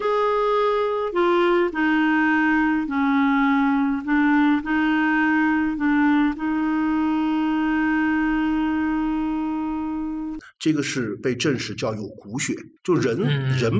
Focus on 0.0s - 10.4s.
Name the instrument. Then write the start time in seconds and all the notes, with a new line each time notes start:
clarinet
0.00 G#4
1.12 F4
1.72 D#4
2.87 C#4
4.04 D4
4.62 D#4
5.76 D4
6.35 D#4